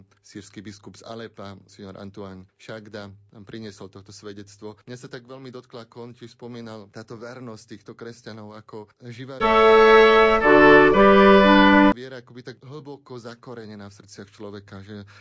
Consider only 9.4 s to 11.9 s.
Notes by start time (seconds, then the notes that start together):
9.40 A3 A4 C#5 E5
10.40 D3 F#4 A4 D5
10.92 G3 G4 B4
11.43 D4